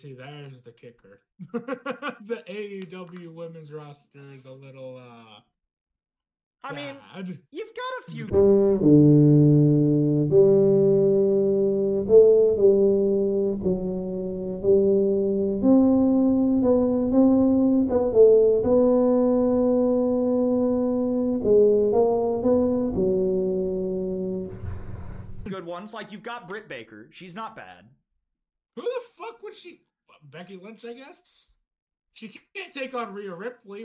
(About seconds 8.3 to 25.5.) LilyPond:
\new Staff \with { instrumentName = "tuba" } { \time 4/4 \tempo 4 = 119 g4 d2. | g2.~ g8 a8~ | a8 g2 fis4.~ | fis8 g2 c'4.~ |
c'8 b4 c'4. b8 a8~ | a8 b2.~ b8~ | b2 gis4 ais4 | b4 fis2. | }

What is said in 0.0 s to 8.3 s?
see, there's the kicker. the AEW women's roster is a little uh I mean, bad. you've got a few